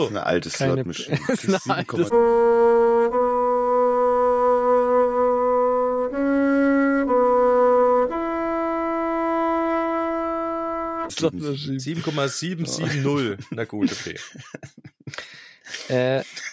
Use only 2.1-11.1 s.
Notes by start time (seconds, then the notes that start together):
2.10 A#3
3.10 B3
6.10 C#4
7.06 B3
8.09 E4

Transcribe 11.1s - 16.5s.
Slot-Maschine. 7,770. Na gut, okay. Äh,